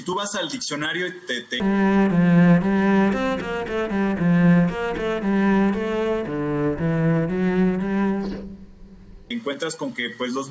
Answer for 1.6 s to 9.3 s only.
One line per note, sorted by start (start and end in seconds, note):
1.60 2.10 G3
2.10 2.61 F3
2.61 3.12 G3
3.12 3.38 C4
3.40 3.66 A#3
3.68 3.90 A3
3.90 4.16 G3
4.19 4.69 F3
4.69 4.95 A#3
4.97 5.22 A3
5.22 5.73 G3
5.73 6.25 A3
6.26 6.77 D3
6.78 7.28 E3
7.28 7.79 F#3
7.79 8.31 G3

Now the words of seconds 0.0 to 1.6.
tú vas al diccionario te, te,